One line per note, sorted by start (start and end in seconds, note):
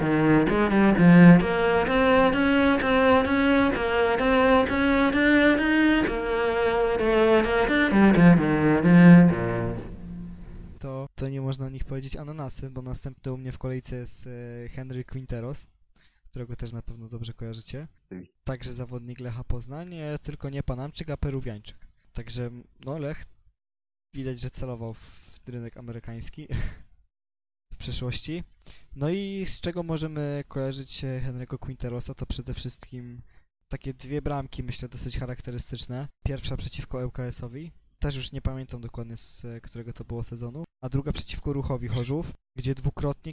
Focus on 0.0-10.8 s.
0.00 0.47 D#3
0.49 0.70 G#3
0.70 0.93 G3
0.97 1.40 F3
1.40 1.87 A#3
1.87 2.33 C4
2.33 2.79 C#4
2.81 3.25 C4
3.25 3.71 C#4
3.75 4.19 A#3
4.19 4.65 C4
4.69 5.13 C#4
5.13 5.58 D4
5.58 6.04 D#4
6.07 6.99 A#3
6.99 7.44 A3
7.44 7.67 A#3
7.68 7.91 D4
7.91 8.14 G3
8.15 8.37 F3
8.37 8.83 D#3
8.83 9.29 F3
9.30 9.77 A#2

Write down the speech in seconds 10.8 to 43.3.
to, to nie można o nich powiedzieć ananasy, bo następny u mnie w kolejce jest e, Henry Quinteros, którego też na pewno dobrze kojarzycie. Także zawodnik Lecha Poznań, e, tylko nie Panamczyk, a Peruwiańczyk. Także, no Lech widać, że celował w rynek amerykański w przeszłości. No i z czego możemy kojarzyć Henry'ego Quinterosa, to przede wszystkim takie dwie bramki, myślę, dosyć charakterystyczne. Pierwsza przeciwko ŁKS-owi, też już nie pamiętam dokładnie z którego to było sezonu, a druga przeciwko Ruchowi Chorzów, gdzie dwukrotnie